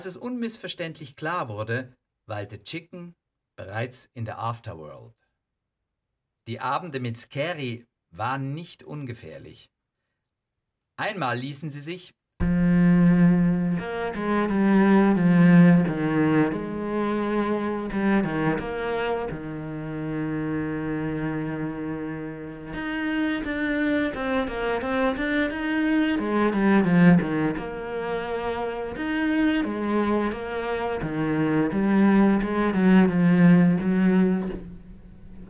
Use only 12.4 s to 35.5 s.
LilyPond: \new Staff \with { instrumentName = "cello" } { \time 4/4 \tempo 4 = 87 f2 ais8 gis8 g4 | f4 dis4 gis2 | g8 dis8 ais4 dis2~ | dis2. dis'4 |
d'4 c'8 ais8 c'8 d'8 dis'4 | gis8 g8 f8 dis8 ais2 | dis'4 gis4 ais4 dis4 | g4 gis8 fis8 f4 fis4 | }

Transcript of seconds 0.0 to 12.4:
es unmissverständlich klar wurde, weilte Chicken bereits in der Afterworld. Die Abende mit Scary waren nicht ungefährlich. Einmal ließen sie sich,